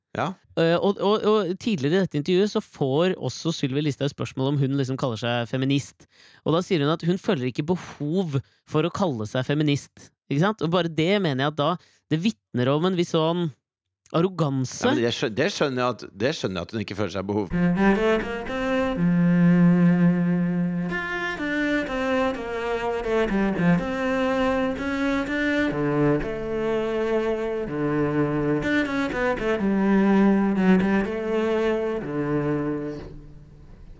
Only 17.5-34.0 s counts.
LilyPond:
\new Staff \with { instrumentName = "cello" } { \time 4/4 \tempo 4 = 124 f8 g8 a8 ais8 c'4 f4~ | f2. f'4 | d'4 c'4 ais4. a8 | g8 f8 c'2 cis'4 |
d'4 d4 a2~ | a4 d2 d'8 cis'8 | b8 a8 g2 fis8 g8 | a2 d2 | }